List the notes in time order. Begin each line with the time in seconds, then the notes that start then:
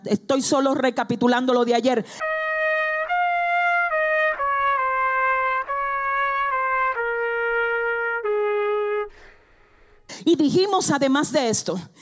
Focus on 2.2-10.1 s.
2.20 D#5
3.08 F5
3.90 D#5
4.37 C#5
4.78 C5
5.68 C#5
6.51 C5
6.95 A#4
8.23 G#4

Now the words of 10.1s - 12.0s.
Y dijimos además de esto,